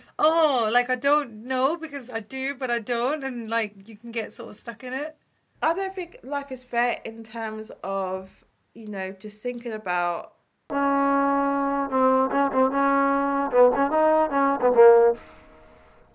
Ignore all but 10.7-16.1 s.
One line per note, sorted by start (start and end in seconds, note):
10.70 11.89 C#4
11.89 12.29 C4
12.31 12.51 C#4
12.52 12.70 C4
12.70 13.50 C#4
13.51 13.71 B3
13.75 13.90 C#4
13.90 14.30 D#4
14.30 14.60 C#4
14.61 14.71 B3
14.74 15.14 A#3